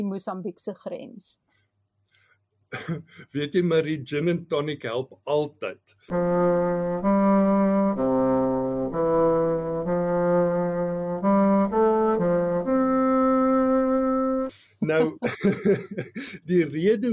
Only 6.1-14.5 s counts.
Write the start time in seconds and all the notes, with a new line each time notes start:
6.10 F3
7.02 G3
7.95 C3
8.91 E3
9.85 F3
11.21 G3
11.71 A3
12.18 F3
12.64 C4